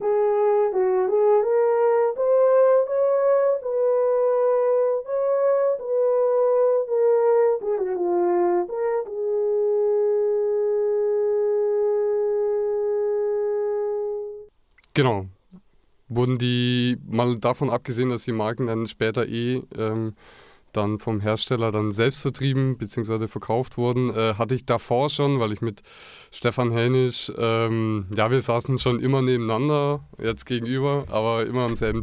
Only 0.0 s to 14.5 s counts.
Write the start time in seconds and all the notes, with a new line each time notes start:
0.00 G#4
0.72 F#4
1.08 G#4
1.42 A#4
2.16 C5
2.86 C#5
3.61 B4
5.05 C#5
5.79 B4
6.87 A#4
7.61 G#4
7.78 F#4
7.95 F4
8.68 A#4
9.05 G#4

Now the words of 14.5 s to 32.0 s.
genau, wurden die, mal davon abgesehen, dass die Marken dann später eh ähm, dann vom Hersteller dann selbst vertrieben bzw. verkauft wurden, äh, hatte ich davor schon, weil ich mit Stefan Hänisch, ähm, ja, wir saßen schon immer nebeneinander, jetzt gegenüber, aber immer am selben